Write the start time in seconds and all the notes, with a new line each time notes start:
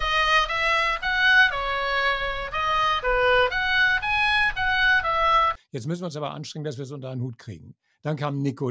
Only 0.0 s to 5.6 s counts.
0.00 D#5
0.48 E5
1.02 F#5
1.50 C#5
2.52 D#5
3.03 B4
3.50 F#5
4.02 G#5
4.55 F#5
5.03 E5